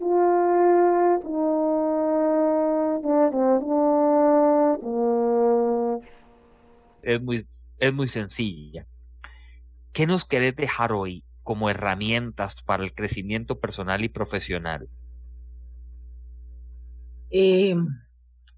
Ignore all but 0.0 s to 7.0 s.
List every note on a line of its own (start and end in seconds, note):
0.00 1.20 F4
1.23 3.03 D#4
3.03 3.31 D4
3.31 3.59 C4
3.59 4.79 D4
4.82 6.02 A#3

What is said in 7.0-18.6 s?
es muy, es muy sencilla. ¿Qué nos querés dejar hoy como herramientas para el crecimiento personal y profesional? Eh,